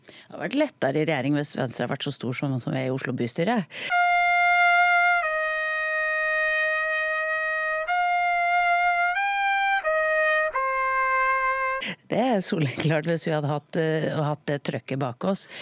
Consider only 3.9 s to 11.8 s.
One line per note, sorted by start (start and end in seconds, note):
3.90 5.22 F5
5.22 7.86 D#5
7.87 9.15 F5
9.15 9.81 G5
9.83 10.49 D#5
10.53 11.81 C5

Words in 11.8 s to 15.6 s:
Det er soleklart hvis vi hadde hatt, uh, hatt det trøkket bak oss.